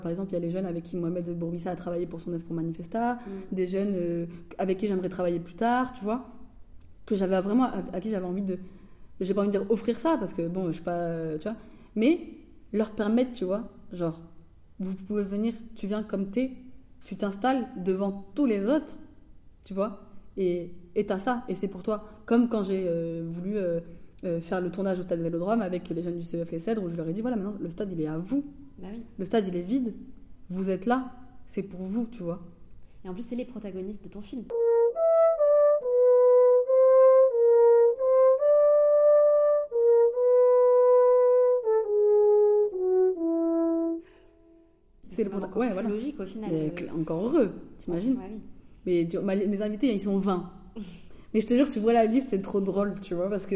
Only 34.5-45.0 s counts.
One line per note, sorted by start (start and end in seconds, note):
34.50 34.93 A#4
34.95 35.38 E5
35.38 35.81 D5
35.81 36.66 B4
36.66 37.30 C5
37.30 37.95 A#4
37.97 38.38 C5
38.38 39.68 D5
39.71 40.13 A#4
40.13 41.63 B4
41.63 41.84 A4
41.84 42.70 G#4
42.72 43.15 F#4
43.15 44.01 E4